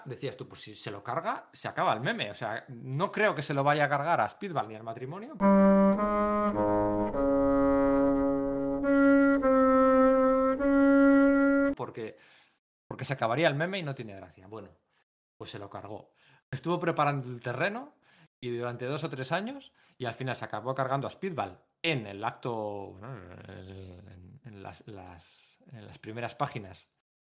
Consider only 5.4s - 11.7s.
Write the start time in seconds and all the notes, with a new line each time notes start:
5.40 G3
5.96 G#3
6.52 G#2
7.12 C#3
8.81 C#4
9.41 C4
10.57 C#4